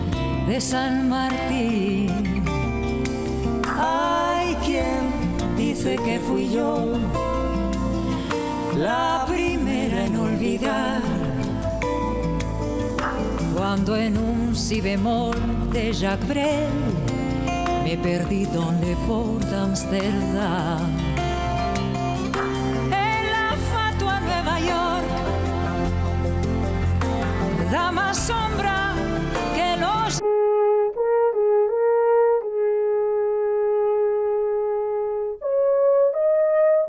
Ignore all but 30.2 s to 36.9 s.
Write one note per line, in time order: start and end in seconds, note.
30.20 30.93 G#4
30.96 31.33 A#4
31.33 31.68 G#4
31.68 32.41 A#4
32.41 35.38 G#4
35.41 36.13 C#5
36.13 36.87 D#5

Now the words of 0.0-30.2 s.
de San Martín. Hay quien dice que fui yo la primera en olvidar cuando en un si bemol de Jacques Brel me perdí donde por Amsterdam. Más sombra que los